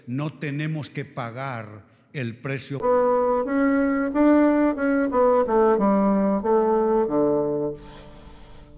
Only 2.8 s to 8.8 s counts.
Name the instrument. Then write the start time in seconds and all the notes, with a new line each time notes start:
bassoon
2.80 B3
3.45 C#4
4.13 D4
4.75 C#4
5.11 B3
5.46 A3
5.77 G3
6.42 A3
7.07 D3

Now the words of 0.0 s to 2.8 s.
no tenemos que pagar el precio